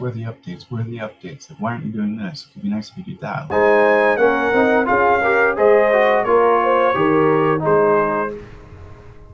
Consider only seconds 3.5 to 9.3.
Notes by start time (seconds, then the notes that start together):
3.50 G#3 D#4 C5 G#5
4.17 A#3 C#4 A#4 F#5
4.53 C4 D#4
4.85 C#4 F4 G#4 F5
5.22 G4 A#4
5.56 G#3 G#4 C5 D#5
5.92 F#4
6.24 A#3 F4 A#4 C#5
6.63 C5
6.94 D#3 G4 A#4
7.59 G#3 D#4 G#4
7.65 C5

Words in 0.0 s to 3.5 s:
Where are the updates? Where are the updates? Like, why aren't you doing this? It'd be nice if you did that.